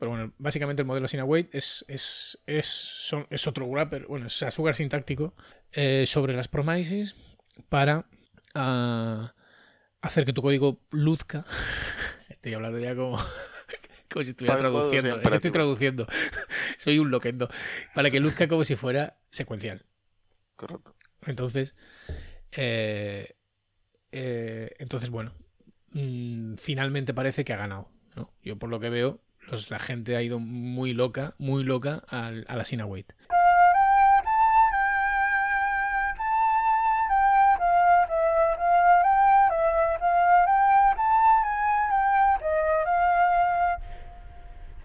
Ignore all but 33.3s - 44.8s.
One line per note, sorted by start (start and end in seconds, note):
33.30 33.73 F5
33.73 34.21 G5
34.24 34.71 A5
34.71 36.15 G5
36.17 37.09 A5
37.09 37.57 G5
37.58 38.06 F5
38.08 38.56 E5
38.56 39.03 F5
39.03 39.49 G5
39.49 39.97 E5
40.00 40.46 F5
40.46 40.94 G5
40.97 41.43 A5
41.43 41.90 G#5
41.90 42.38 G5
42.40 42.85 D#5
42.85 43.81 F5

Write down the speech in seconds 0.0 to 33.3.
Pero bueno, básicamente el modelo async await es, es, es, son- es otro wrapper, bueno, es sugar sintáctico eh, sobre las promises para ah, hacer que tu código luzca. Estoy hablando ya como, como si estuviera Para traduciendo. Es que estoy imperativo. traduciendo. Soy un loquendo. Para que luzca como si fuera secuencial. Correcto. Entonces, eh, eh, entonces bueno, mm, finalmente parece que ha ganado. Yo por lo que veo, la gente ha ido muy loca, muy loca al, a la Sinawait.